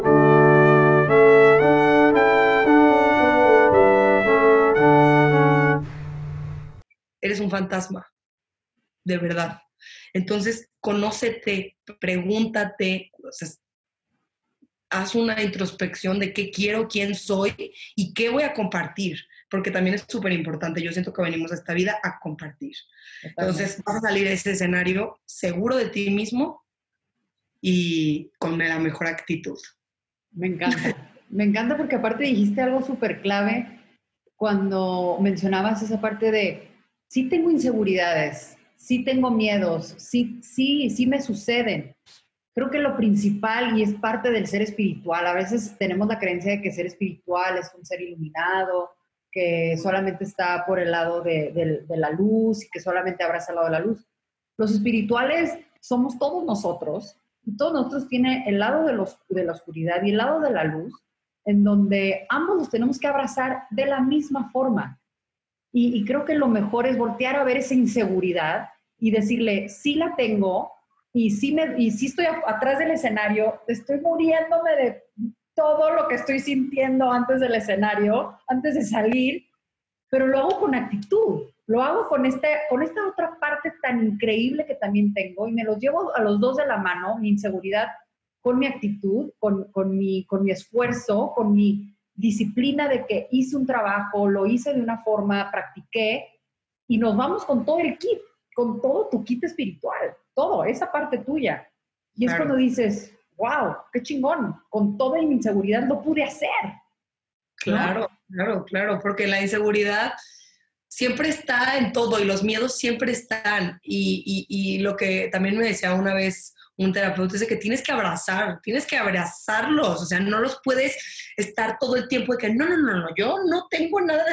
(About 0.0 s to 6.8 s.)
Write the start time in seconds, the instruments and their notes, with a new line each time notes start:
0.00 tuba D3, trombone A3, horn F#4, trumpet D5
1.05 tuba A3, trombone C#4, horn A4, trumpet E5
1.59 tuba D4, trombone D4, trumpet F#5
2.12 tuba C#4, trombone E4, trumpet G5
2.64 tuba D4, trombone D4, trumpet F#5
2.88 tuba C#4
3.19 tuba B3, horn B4
3.44 tuba A3
3.71 tuba G3, trumpet E5
4.24 tuba A3, trombone C#4, horn A4
4.74 tuba D3, trombone D4, trumpet F#5
5.29 trombone C#4